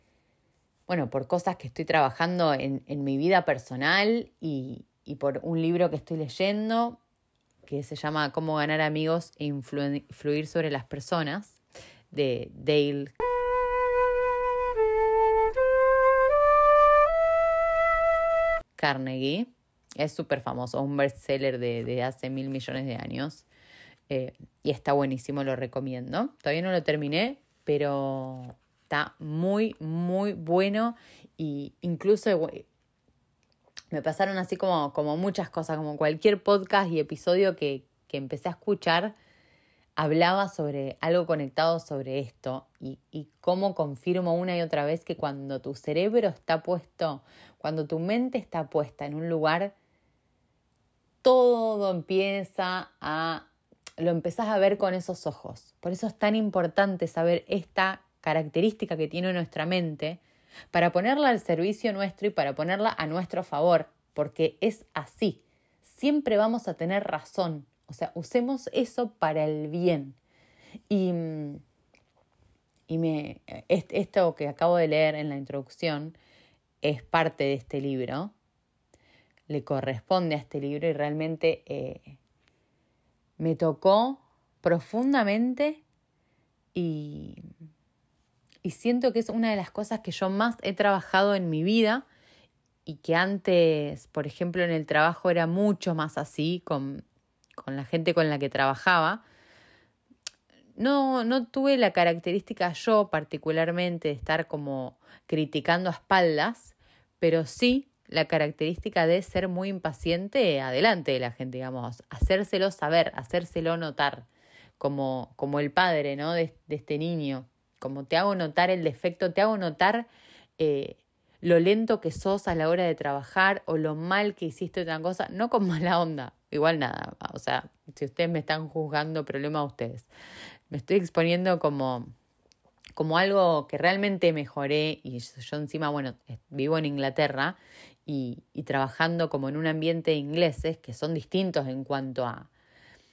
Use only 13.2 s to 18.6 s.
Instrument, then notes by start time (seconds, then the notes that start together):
flute
13.20 B4
14.75 A4
15.55 C5
16.29 D5
17.05 E5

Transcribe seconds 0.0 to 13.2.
bueno, por cosas que estoy trabajando en, mi vida personal y, por un libro que estoy leyendo que se llama Cómo ganar amigos e influir sobre las personas, de Dale